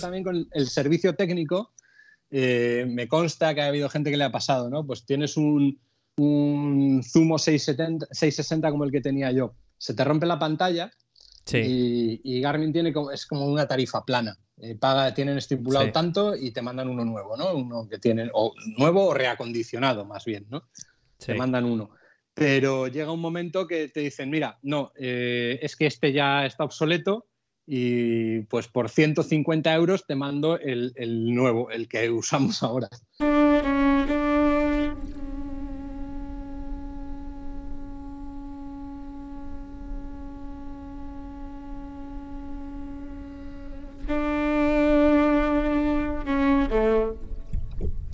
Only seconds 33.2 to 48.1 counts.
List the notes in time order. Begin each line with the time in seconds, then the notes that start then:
33.20 D4
33.63 C#4
34.07 D4
34.93 C#4
44.08 D4
46.25 C#4
46.70 A3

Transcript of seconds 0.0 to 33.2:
también con el servicio técnico. Eh, me consta que ha habido gente que le ha pasado, ¿no? Pues tienes un, un Zumo 670, 660 como el que tenía yo, se te rompe la pantalla Sí. y, y Garmin tiene como, es como una tarifa plana. Eh, paga, tienen estipulado Sí. tanto y te mandan uno nuevo, ¿no? Uno que tienen, o nuevo o reacondicionado más bien, ¿no? Sí. Te mandan uno. Pero llega un momento que te dicen, mira, no, eh, es que este ya está obsoleto y pues por 150 euros te mando el, el nuevo, el que usamos ahora.